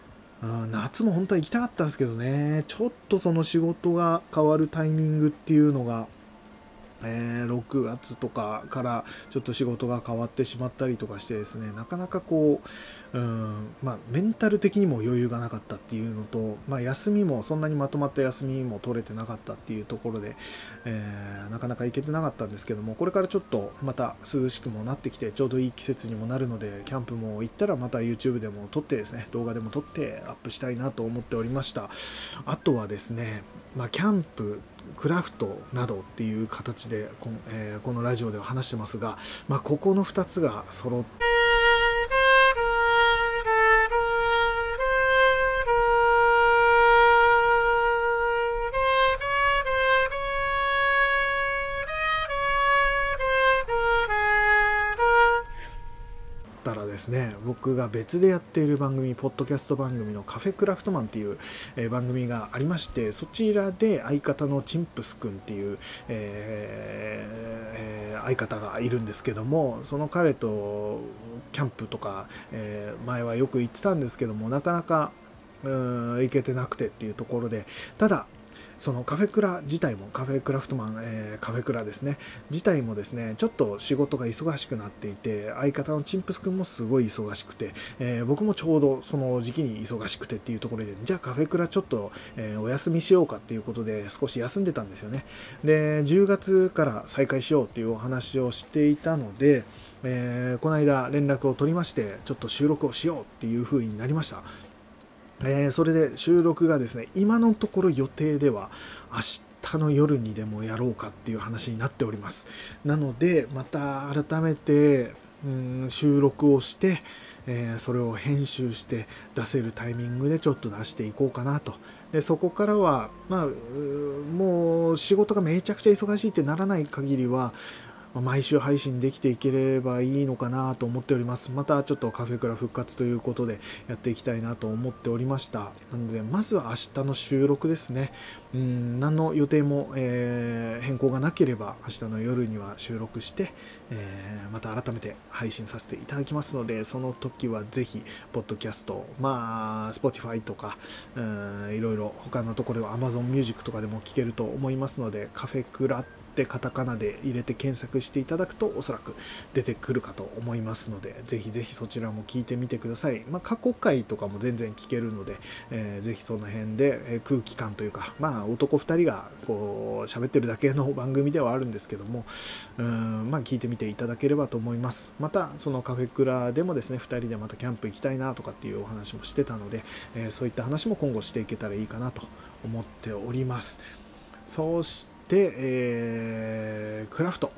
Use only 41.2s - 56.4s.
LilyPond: \new Staff \with { instrumentName = "oboe" } { \time 4/4 \tempo 4 = 135 ais'2 c''4 ais'4~ | ais'4 a'4 ais'2 | c''2 ais'2~ | ais'1~ |
ais'4 c''4 cis''4 c''4 | cis''1 | dis''4 cis''2 c''4 | ais'4 gis'2 ais'4 | }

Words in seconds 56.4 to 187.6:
たらですね僕が別でやっている番組ポッドキャスト番組のカフェクラフトマンっていう、え、番組がありましてそちらで相方のチンプスくんっていう、えー、相方がいるんですけどもその彼とキャンプとか、え前はよく行ってたんですけどもなかなかうん行けてなくてっていうところでただそのカフェクラ自体も、カフェクラフトマン、えー、カフェクラですね、自体もですね、ちょっと仕事が忙しくなっていて、相方のチンプス君もすごい忙しくて、えー、僕もちょうどその時期に忙しくてっていうところで、じゃあカフェクラちょっと、えー、お休みしようかっていうことで少し休んでたんですよね。で、10月から再開しようっていうお話をしていたので、えー、この間連絡を取りまして、ちょっと収録をしようっていう風になりました。えー、それで収録がですね、今のところ予定では明日の夜にでもやろうかっていう話になっております。なので、また改めて、うん収録をして、えー、それを編集して出せるタイミングでちょっと出していこうかなと。で、そこからは、まあ、もう仕事がめちゃくちゃ忙しいってならない限りは、毎週配信できていければいいのかなと思っております。またちょっとカフェクラ復活ということでやっていきたいなと思っておりました。なので、まずは明日の収録ですね。うん、何の予定も、えー、変更がなければ明日の夜には収録して、えー、また改めて配信させていただきますので、その時はぜひ、ポッドキャスト、まあ、Spotify とか、うん、いろいろ他のところでは Amazon Music とかでも聞けると思いますので、カフェクラってってカタカナで入れて検索していただくとおそらく 出てくるかと思いますので、ぜひぜひそちらも聞いてみてください。まあ、過去回とかも全然聞けるので、えー、ぜひその辺で、え空気感というか、まあ男2人がこう喋ってるだけの番組ではあるんですけども、うんまあ聞いてみていただければと思います。また、そのカフェクラでもですね、2人でまたキャンプ行きたいなとかっていうお話もしてたので、えー、そういった話も今後していけたらいいかなと思っております。そしてで、えー、クラフト。